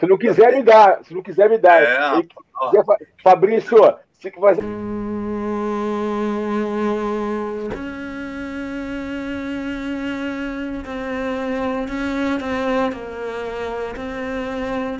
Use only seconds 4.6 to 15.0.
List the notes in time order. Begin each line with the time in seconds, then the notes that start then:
4.60 G#3
7.74 C#4
10.84 C4
11.88 C#4
12.40 C4
12.91 A#3
13.95 C4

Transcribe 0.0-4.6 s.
Se não quiser me dar, se não quiser me dar. É, quiser, Fabrício, se,